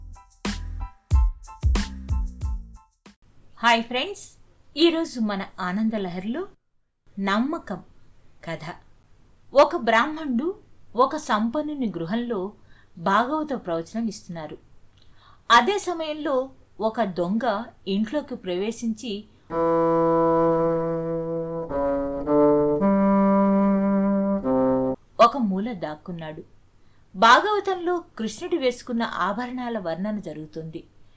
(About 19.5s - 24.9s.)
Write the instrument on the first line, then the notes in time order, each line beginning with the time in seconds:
bassoon
19.50 E3
21.68 C#3
22.24 D3
22.79 G3
24.41 C3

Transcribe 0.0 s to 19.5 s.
హాయ్ ఫ్రెండ్స్ ఈరోజు మన ఆనందలహరిలో నమ్మకం కథ. ఒక బ్రాహ్మణుడు ఒక సంపన్నుని గృహంలో భాగవత ప్రవచనం ఇస్తున్నారు. అదే సమయంలో ఒక దొంగ ఇంట్లోకి ప్రవేశించి